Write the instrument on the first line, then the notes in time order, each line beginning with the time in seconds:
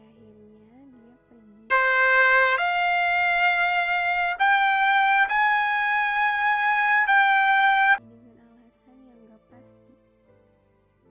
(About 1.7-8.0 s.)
trumpet
1.70 C5
2.57 F5
4.39 G5
5.29 G#5
7.07 G5